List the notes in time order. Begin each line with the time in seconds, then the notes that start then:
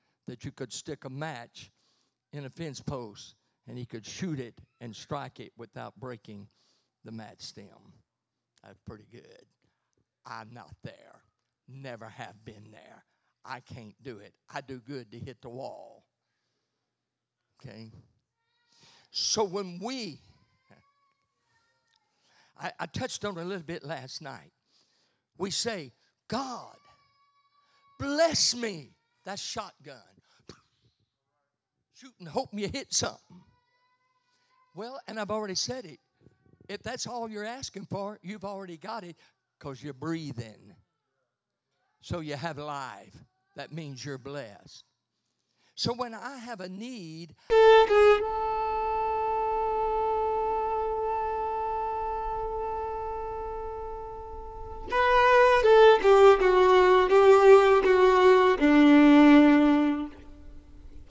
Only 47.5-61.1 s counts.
47.50 A4
47.88 G#4
48.20 A4
54.90 B4
55.62 A4
56.02 G4
56.40 F#4
57.09 G4
57.84 F#4
58.58 D4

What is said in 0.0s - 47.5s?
that you could stick a match in a fence post and he could shoot it and strike it without breaking the match stem. That's pretty good. I'm not there. Never have been there. I can't do it. I do good to hit the wall. Okay? So when we, I, I touched on it a little bit last night, we say, God, bless me. That's shotgun. Shoot and hope you hit something. Well, and I've already said it. If that's all you're asking for, you've already got it because you're breathing. So you have life. That means you're blessed. So when I have a need,